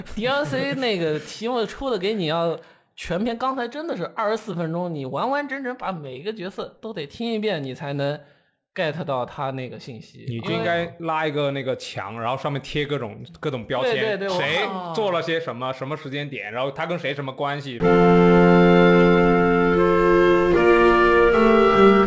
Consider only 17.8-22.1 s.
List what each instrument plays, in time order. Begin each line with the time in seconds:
17.80 double bass F3, viola C4, clarinet A4, oboe F5
19.75 viola F4, oboe C5
20.52 double bass A#3, clarinet A#4, oboe D5
21.32 double bass A3, viola G4, oboe E5
21.73 double bass G3